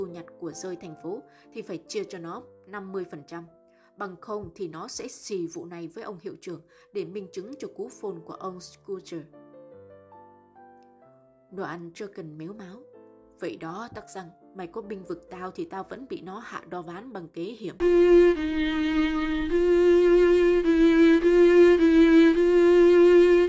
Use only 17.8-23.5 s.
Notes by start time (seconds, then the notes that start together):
17.80 F4
18.35 D#4
19.50 F4
20.64 E4
21.22 F4
21.78 E4
22.34 F4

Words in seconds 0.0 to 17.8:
nhặt của rơi thành phố thì phải chia cho nó 50%. Bằng không thì nó sẽ xì vụ này với ông hiệu trưởng để minh chứng cho cú phone của ông Scooter. Đồ ăn chưa cần méo máu. Vậy đó tắc rằng mày có binh vực tao thì tao vẫn bị nó hạ đo ván bằng kế hiểm